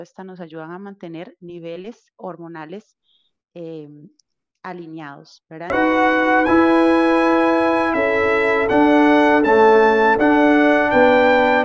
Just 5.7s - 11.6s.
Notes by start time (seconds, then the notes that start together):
5.70 D#4 F#4 B4 F#5
6.45 E4 G#5
7.93 C#4 A4 E5
8.68 D4 F#5
9.43 A3 C#4 A5
10.18 D4 F#5
10.90 B3 B4 G5